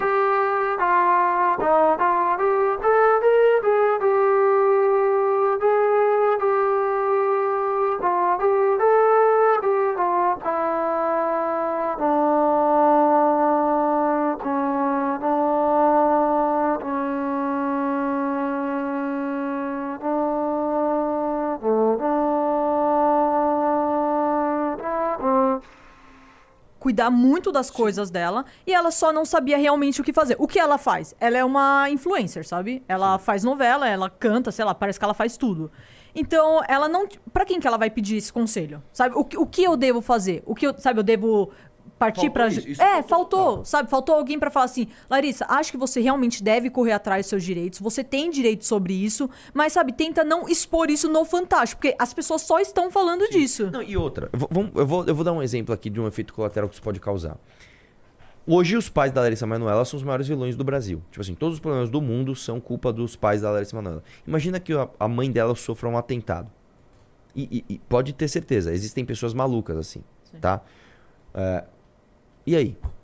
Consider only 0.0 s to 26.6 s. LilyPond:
\new Staff \with { instrumentName = "trombone" } { \time 4/4 \tempo 4 = 75 g'4 f'4 dis'8 f'8 g'8 a'8 | ais'8 gis'8 g'2 gis'4 | g'2 f'8 g'8 a'4 | g'8 f'8 e'2 d'4~ |
d'2 cis'4 d'4~ | d'4 cis'2.~ | cis'4 d'2 a8 d'8~ | d'2. e'8 c'8 | }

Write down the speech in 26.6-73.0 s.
cuidar muito das coisas dela e ela só não sabia realmente o que fazer. O que ela faz? Ela é uma influencer, sabe? Ela faz novela, ela canta, sei lá, parece que ela faz tudo. Então, ela não. Pra quem que ela vai pedir esse conselho? Sabe? O, que- o que eu devo fazer? O que eu. Sabe, eu devo partir isso é, faltou faltou, sabe? Faltou alguém pra falar assim: Larissa, acho que você realmente deve correr atrás dos seus direitos. Você tem direito sobre isso, mas, sabe, tenta não expor isso no Fantástico, porque as pessoas só estão falando disso. Não, e outra, eu vou, eu, vou, eu vou dar um exemplo aqui de um efeito colateral que isso pode causar. Hoje os pais da Larissa Manoela são os maiores vilões do Brasil. Tipo assim, todos os problemas do mundo são culpa dos pais da Larissa Manoela. Imagina que a, a mãe dela sofra um atentado. E, e- e pode ter certeza, existem pessoas malucas assim, tá? É, e aí?